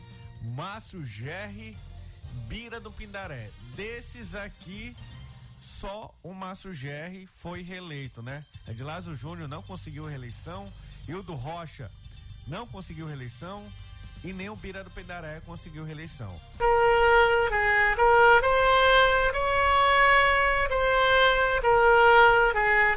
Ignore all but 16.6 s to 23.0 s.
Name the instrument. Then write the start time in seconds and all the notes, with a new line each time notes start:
oboe
16.60 A#4
17.50 G#4
17.97 A#4
18.41 C5
19.32 C#5
20.70 C5
21.63 A#4
22.54 G#4